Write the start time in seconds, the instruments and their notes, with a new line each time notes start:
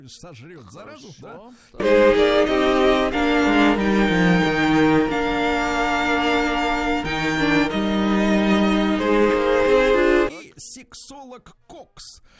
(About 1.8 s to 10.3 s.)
1.80 cello G#3, viola D#4, violin G#4 C5
2.15 cello A#3, violin D5
2.45 cello C4, violin G4 D#5
3.12 cello A#3, viola D4, violin A#4 F5
3.45 cello G#3
3.76 cello G3, viola D#4, violin G5
4.09 cello F3
4.44 cello D#3
5.07 cello A#3, viola D4, violin F5
7.04 cello D#3, viola D#4, violin G5
7.39 viola D4
7.69 cello G3, viola D#4, violin D#5
8.98 cello G#3, violin G#4 C5
9.32 cello A#3
9.65 cello C4
9.93 cello D4, viola F4